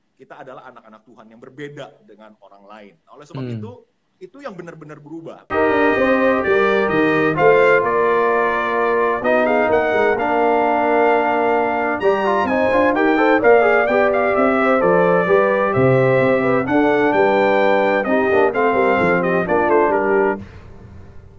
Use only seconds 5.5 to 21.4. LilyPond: <<
  \new Staff \with { instrumentName = "trumpet" } { \time 4/4 \tempo 4 = 129 dis''2 d''4 dis''4 | f''4 d''2. | dis''8 f''8 fis''4 f''2~ | f''2 ais''4 gis''4 |
g''4 f''4 g''8 f''8 e''4 | d''2 e''2 | fis''4 g''2 dis''4 | f''4. dis''8 d''8 c''8 ais'4 | }
  \new Staff \with { instrumentName = "horn" } { \time 4/4 ais'4 c''4 ais'2 | c''4 ais'2. | fis'8 gis'8 ais'2.~ | ais'2 d''4 c''4 |
ais'8 c''8 d''2~ d''8 c''8~ | c''4 b'4 c''4. b'8 | a'4 b'2 g'4 | c''8 ais'8 a'8 g'8 f'4 g'4 | }
  \new Staff \with { instrumentName = "trombone" } { \time 4/4 g'1 | f'1 | dis'2 d'2~ | d'2 g'8 f'8 dis'8 f'8 |
g'8 a'8 ais'8 gis'8 g'2 | a'4 g'2. | d'2. dis'8 d'8 | c'2 d'2 | }
  \new Staff \with { instrumentName = "tuba" } { \time 4/4 dis'8 d'8 c'4 g4 dis4 | a4 ais2. | b4 ais8 gis8 ais2~ | ais2 g4 c'8 d'8 |
dis'4 ais4 b4 c'4 | f4 g4 c4 c'4 | d'4 g2 c'8 ais8 | a8 g8 f4 ais8 a8 g4 | }
>>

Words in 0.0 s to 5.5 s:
kita adalah anak-anak Tuhan yang berbeda dengan orang lain. Oleh sebab hmm. itu itu yang benar-benar berubah.